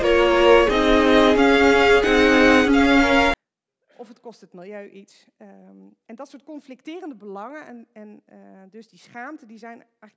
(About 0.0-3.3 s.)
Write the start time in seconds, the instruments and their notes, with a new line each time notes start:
0.00 cello A#3, viola F4, violin A#4 C#5
0.66 cello C4, viola D#4, violin G#4 D#5
1.35 viola C#4, cello C#4, violin F5
2.02 cello C4, viola D#4, violin F#5
2.65 cello C#4, viola C#4
2.72 violin F5
3.01 violin A#4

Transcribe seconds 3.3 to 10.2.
of het kost het milieu iets. Um, en dat soort conflicterende belangen en, en uh, dus die schaamte, die zijn eigenlijk